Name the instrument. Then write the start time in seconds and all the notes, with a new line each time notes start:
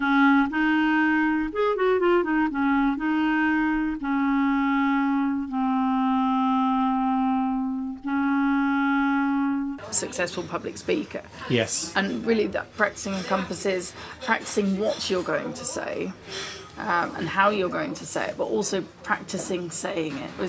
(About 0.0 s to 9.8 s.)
clarinet
0.00 C#4
0.50 D#4
1.52 G#4
1.75 F#4
1.99 F4
2.23 D#4
2.50 C#4
2.97 D#4
4.00 C#4
5.48 C4
8.03 C#4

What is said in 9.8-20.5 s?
successful public speaker. Yes. And really, that practicing encompasses practicing what you're going to say. Um, and how you're going to say it, but also practicing saying it.